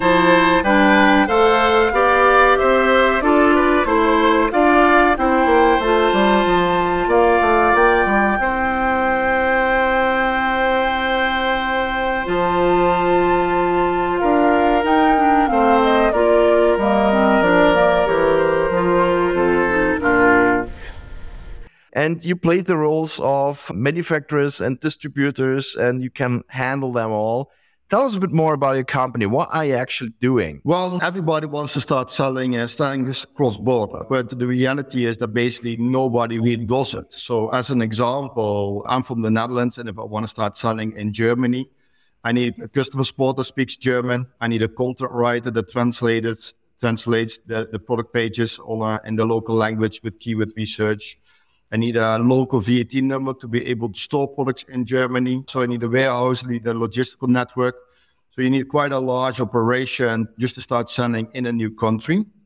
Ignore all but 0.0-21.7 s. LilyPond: <<
  \new Staff \with { instrumentName = "flute" } { \time 4/4 \tempo 4 = 93 a''4 g''4 f''2 | e''4 d''4 c''4 f''4 | g''4 a''2 f''4 | g''1~ |
g''2. a''4~ | a''2 f''4 g''4 | f''8 dis''8 d''4 dis''4 d''4 | cis''8 c''2~ c''8 ais'4 | }
  \new Staff \with { instrumentName = "oboe" } { \time 4/4 c''4 b'4 c''4 d''4 | c''4 a'8 b'8 c''4 d''4 | c''2. d''4~ | d''4 c''2.~ |
c''1~ | c''2 ais'2 | c''4 ais'2.~ | ais'2 a'4 f'4 | }
  \new Staff \with { instrumentName = "clarinet" } { \time 4/4 e'4 d'4 a'4 g'4~ | g'4 f'4 e'4 f'4 | e'4 f'2.~ | f'4 e'2.~ |
e'2. f'4~ | f'2. dis'8 d'8 | c'4 f'4 ais8 c'8 d'8 ais8 | g'4 f'4. dis'8 d'4 | }
  \new Staff \with { instrumentName = "bassoon" } { \time 4/4 f4 g4 a4 b4 | c'4 d'4 a4 d'4 | c'8 ais8 a8 g8 f4 ais8 a8 | ais8 g8 c'2.~ |
c'2. f4~ | f2 d'4 dis'4 | a4 ais4 g4 f4 | e4 f4 f,4 ais,4 | }
>>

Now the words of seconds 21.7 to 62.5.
and you play the roles of manufacturers and distributors and you can handle them all. Tell us a bit more about your company. What are you actually doing? Well, everybody wants to start selling uh, this cross border, but the reality is that basically nobody really does it. So, as an example, I'm from the Netherlands, and if I want to start selling in Germany, I need a customer support that speaks German. I need a contract writer that translates translates the, the product pages on a, in the local language with keyword research. I need a local VAT number to be able to store products in Germany. So I need a warehouse, I need a logistical network. So you need quite a large operation just to start selling in a new country.